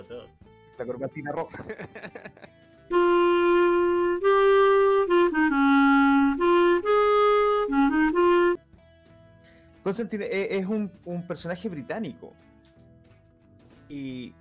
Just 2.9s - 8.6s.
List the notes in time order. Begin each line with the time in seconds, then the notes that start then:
2.91 F4
4.21 G4
5.07 F4
5.31 D#4
5.49 C#4
6.37 F4
6.82 G#4
7.68 C#4
7.89 D#4
8.12 F4